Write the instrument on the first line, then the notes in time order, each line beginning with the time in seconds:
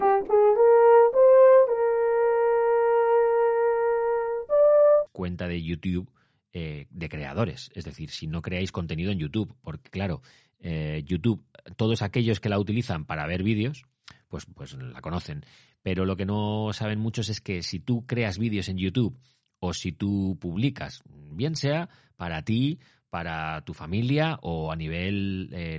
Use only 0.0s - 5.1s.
horn
0.00 G4
0.28 G#4
0.56 A#4
1.13 C5
1.67 A#4
4.49 D5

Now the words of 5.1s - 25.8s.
cuenta de YouTube eh, de creadores. Es decir, si no creáis contenido en YouTube. Porque claro, eh, YouTube, todos aquellos que la utilizan para ver vídeos, pues, pues la conocen. Pero lo que no saben muchos es que si tú creas vídeos en YouTube o si tú publicas, bien sea para ti, para tu familia o a nivel eh,